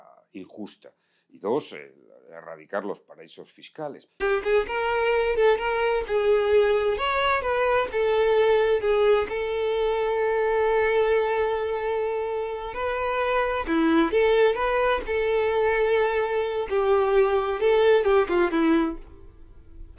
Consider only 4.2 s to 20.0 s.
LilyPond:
\new Staff \with { instrumentName = "violin" } { \time 4/4 \tempo 4 = 130 g'8 gis'8 ais'4. a'8 ais'4 | gis'2 cis''4 b'4 | a'2 gis'4 a'4~ | a'1~ |
a'2~ a'8 b'4.~ | b'8 e'4 a'4 b'4 a'8~ | a'2. g'4~ | g'4 a'4 g'8 f'8 e'4 | }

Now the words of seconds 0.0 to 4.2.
injusta. Y dos, erradicar los paraísos fiscales.